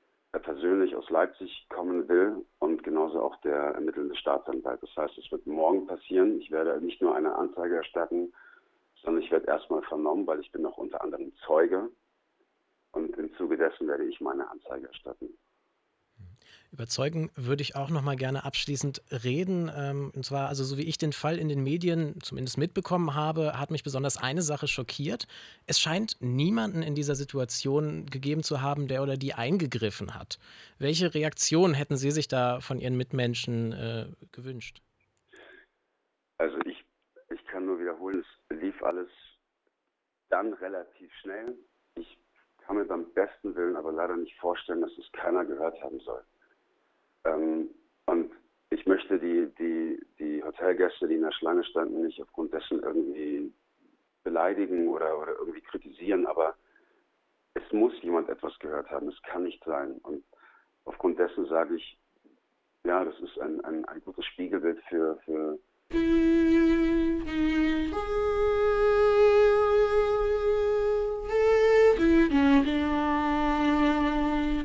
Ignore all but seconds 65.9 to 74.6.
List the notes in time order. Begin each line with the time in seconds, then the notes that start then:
65.93 E4
67.25 D#4
67.92 G#4
71.29 A4
71.98 E4
72.30 C#4
72.64 D4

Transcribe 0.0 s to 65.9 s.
persönlich aus Leipzig kommen will und genauso auch der ermittelnde Staatsanwalt. Das heißt, es wird morgen passieren. Ich werde nicht nur eine Anzeige erstatten, sondern ich werde erstmal vernommen, weil ich bin noch unter anderem Zeuge. Und im Zuge dessen werde ich meine Anzeige erstatten. Überzeugen würde ich auch noch mal gerne abschließend reden. Ähm, und zwar, also so wie ich den Fall in den Medien zumindest mitbekommen habe, hat mich besonders eine Sache schockiert. Es scheint niemanden in dieser Situation gegeben zu haben, der oder die eingegriffen hat. Welche Reaktion hätten Sie sich da von Ihren Mitmenschen äh, gewünscht? Also ich, ich kann nur wiederholen, es lief alles dann relativ schnell. Kann mir beim besten Willen aber leider nicht vorstellen, dass es keiner gehört haben soll. Ähm, und ich möchte die, die, die Hotelgäste, die in der Schlange standen, nicht aufgrund dessen irgendwie beleidigen oder, oder irgendwie kritisieren, aber es muss jemand etwas gehört haben. Es kann nicht sein. Und aufgrund dessen sage ich, ja, das ist ein, ein, ein gutes Spiegelbild für, für,